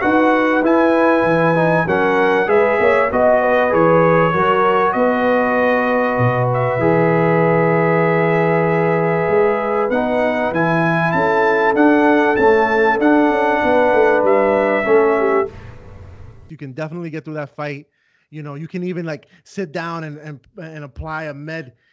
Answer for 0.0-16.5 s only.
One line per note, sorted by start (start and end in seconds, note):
0.00 0.61 D#4
0.00 0.62 F#4
0.00 1.86 B4
0.00 0.63 F#5
0.61 1.23 E4
0.61 1.55 E4
0.61 1.88 G#5
1.23 1.85 E3
1.55 1.86 D#4
1.85 2.47 F#3
1.85 2.46 C#4
1.85 2.48 A#4
1.85 2.49 F#5
2.46 2.78 G#3
2.46 3.08 G#4
2.46 2.79 B4
2.46 3.10 E5
2.79 3.10 A#3
2.79 3.11 C#5
3.11 3.73 B3
3.11 3.69 F#4
3.11 3.73 D#5
3.11 3.42 D#5
3.42 4.32 B4
3.69 4.34 E3
3.69 4.31 G#4
3.69 4.92 C#5
4.32 4.94 F#3
4.32 6.80 F#4
4.32 4.94 A#4
4.92 6.18 B3
4.92 11.14 B4
4.92 6.47 D#5
6.18 6.78 B2
6.53 9.90 E5
6.78 9.25 E3
6.78 9.89 G#4
9.28 9.89 G#3
9.89 10.51 B3
9.89 10.53 D#4
9.89 10.52 F#5
10.51 11.13 E3
10.51 11.74 E4
10.51 11.11 G#5
11.11 11.74 C#4
11.11 13.62 A4
11.11 11.73 A5
11.74 12.36 D4
11.74 12.36 F#5
12.36 12.99 A3
12.36 12.99 C#4
12.36 12.98 A5
12.99 13.30 D4
12.99 14.83 D4
12.99 14.24 F#5
13.30 13.61 C#4
13.62 13.93 B3
13.62 14.84 B4
13.93 14.23 A3
14.23 14.85 G3
14.23 15.49 E5
14.83 15.47 A3
14.83 15.45 C#4
14.83 15.15 A4
15.19 15.49 G4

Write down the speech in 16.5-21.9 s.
You can definitely get through that fight. You know you can even like sit down and and, and apply a med